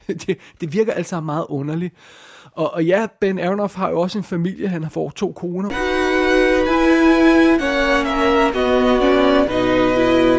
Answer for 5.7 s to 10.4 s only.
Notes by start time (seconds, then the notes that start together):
5.70 D#4 B4 F#5
5.76 F#4
6.65 E4 G#5
7.58 A#3 C#4 C#5 F#5
8.04 A#4 E5
8.53 B3 F#4 D#5
9.00 C#4 D5
9.46 B2 D#4 B4 D#5
9.94 E4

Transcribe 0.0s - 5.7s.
det, det virker altså meget underligt. Og, og ja, Ben Aronoff har jo også en familie, han har fået to koner